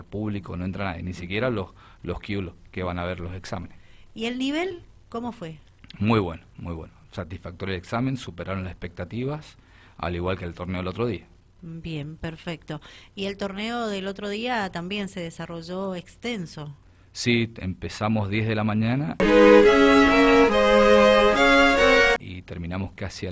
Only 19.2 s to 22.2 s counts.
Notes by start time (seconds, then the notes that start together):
19.20 G#3 D#4 G#4
19.27 B4
19.63 C#4 E5
20.09 A#3 A#4
20.46 G#3 G#4 C5 D#5
21.33 C#4 C#5 F5
21.77 C4 A#4 F#5
21.99 A#3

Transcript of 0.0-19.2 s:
público, no entra nadie, ni siquiera los, los que van a ver los exámenes. ¿Y el nivel cómo fue? Muy bueno, muy bueno. Satisfactorio el examen, superaron las expectativas, al igual que el torneo del otro día. Bien, perfecto. Y el torneo del otro día también se desarrolló extenso. Sí, empezamos 10 de la mañana